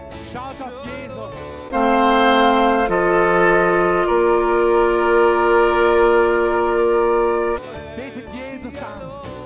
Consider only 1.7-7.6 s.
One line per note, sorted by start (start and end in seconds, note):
1.70 2.88 A3
1.70 2.86 C4
1.70 2.89 C5
1.70 2.89 F5
2.86 4.06 F3
2.86 7.57 F4
2.86 4.07 A4
2.86 4.06 D#5
4.06 7.58 A#3
4.06 7.58 A#4
4.06 7.58 D5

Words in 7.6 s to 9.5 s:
Betet Jesus an.